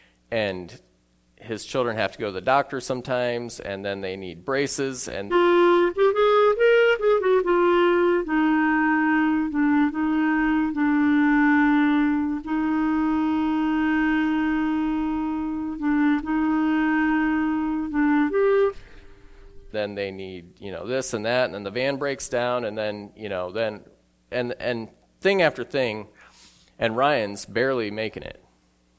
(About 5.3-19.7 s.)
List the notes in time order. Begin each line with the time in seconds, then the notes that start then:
5.30 F4
5.95 G4
6.13 G#4
6.55 A#4
6.99 G#4
7.20 F#4
7.43 F4
8.24 D#4
9.50 D4
9.90 D#4
10.73 D4
12.44 D#4
15.78 D4
16.22 D#4
17.90 D4
18.30 G4